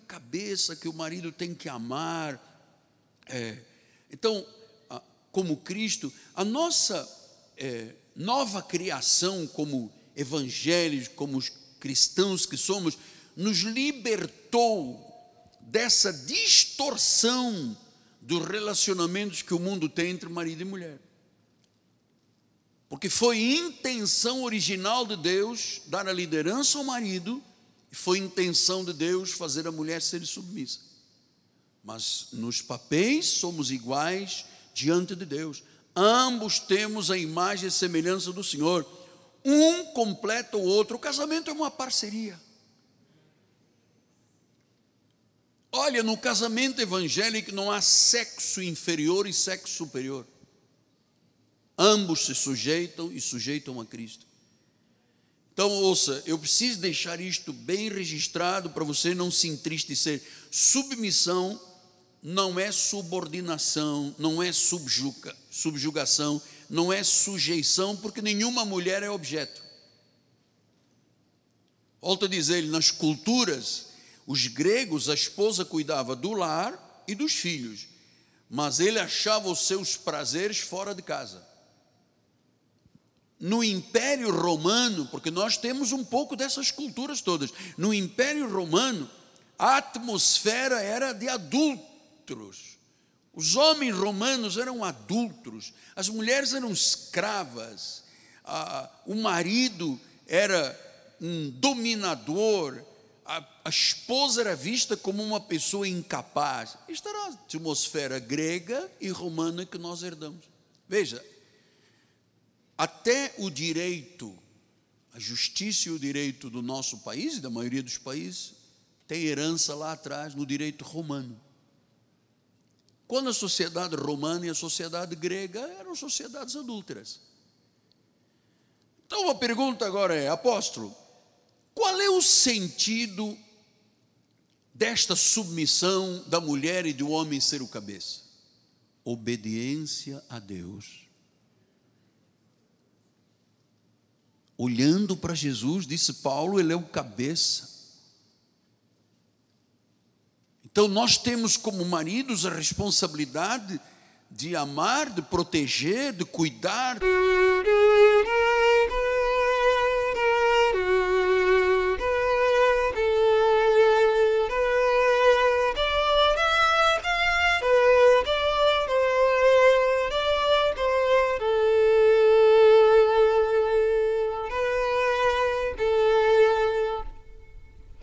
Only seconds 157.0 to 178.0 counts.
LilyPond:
\new Staff \with { instrumentName = "violin" } { \time 4/4 \tempo 4 = 96 fis'4 gis'4 ais'4 b'4~ | b'4 ais'4 fis'2 | b'4. a'2~ a'8 | b'2 d''4 e''4 |
f''4 b'4 d''4 c''4~ | c''4 d''4 c''4 a'4~ | a'1 | b'2 a'2 | }